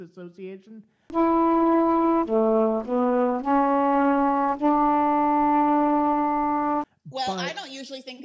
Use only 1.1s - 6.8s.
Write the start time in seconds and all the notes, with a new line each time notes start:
1.10 E4
2.24 A3
2.85 B3
3.41 C#4
4.56 D4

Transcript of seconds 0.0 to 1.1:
Association.